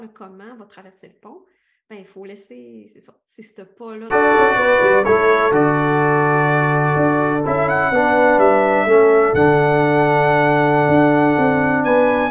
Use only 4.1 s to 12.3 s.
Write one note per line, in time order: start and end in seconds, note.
4.10 4.35 D4
4.10 5.05 F#4
4.10 4.55 A4
4.10 5.04 D5
4.37 4.55 C#4
4.55 4.79 B3
4.55 5.03 B4
4.81 5.05 G3
5.03 5.51 A3
5.03 5.51 E4
5.03 7.89 A4
5.03 5.51 C#5
5.51 6.94 D3
5.51 7.42 F#4
5.51 7.44 D5
6.96 7.43 D4
7.45 7.91 C#4
7.45 7.93 E4
7.45 7.68 E5
7.68 8.39 F#5
7.91 8.38 B3
7.91 8.87 D4
7.91 8.87 B4
8.38 8.85 G3
8.38 9.34 E5
8.85 9.33 A3
8.85 9.35 C#4
8.85 11.84 A4
9.34 10.88 D3
9.34 12.30 D4
9.34 11.84 F#5
10.88 11.35 D4
11.38 11.84 C4
11.84 12.30 B3
11.84 12.30 B4
11.84 12.30 G#5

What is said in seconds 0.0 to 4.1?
le comment, va traverser le pont, ben, il faut laisser, c'est ce pas-là